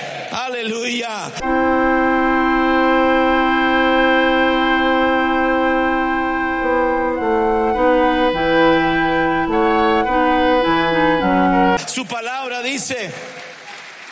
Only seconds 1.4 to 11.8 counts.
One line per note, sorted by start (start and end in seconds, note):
1.40 6.61 C4
1.40 7.74 E4
1.40 7.74 C5
1.40 7.15 G5
6.61 7.18 B3
7.15 7.75 A3
7.15 8.30 F#5
7.74 8.32 B3
7.74 8.32 D#4
7.74 9.47 B4
8.32 9.47 E3
8.32 10.06 E4
8.32 9.49 G5
9.47 10.04 A3
9.47 10.04 C#5
9.47 10.63 F#5
10.04 10.64 B3
10.04 10.60 D#4
10.04 11.49 B4
10.60 11.21 E3
10.60 10.89 E4
10.60 11.20 G#5
10.90 11.17 D#4
11.17 11.77 F#3
11.17 11.75 C#4
11.17 11.77 F#5
11.52 11.77 A#4